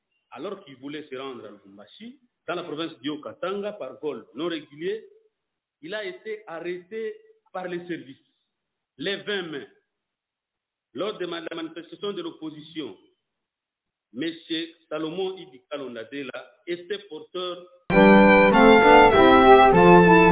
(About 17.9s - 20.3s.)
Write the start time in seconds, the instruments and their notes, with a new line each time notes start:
17.90 double bass G3, saxophone D4, flute B4, violin G5
18.51 double bass A3, saxophone C4, flute A4, violin F5
18.80 double bass B3, saxophone D4
19.10 double bass C4, saxophone E4, flute G4, violin E5
19.43 saxophone G4
19.72 double bass F3, saxophone F4, flute A4, violin A5
20.03 saxophone E4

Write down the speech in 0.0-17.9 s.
alors qu'il voulait se rendre à Lubumbashi, dans la province d'Yokatanga, par vol non régulier, il a été arrêté par les services. Le 20 mai, lors de la manifestation de l'opposition, M. Salomon Idi Kalonadela était porteur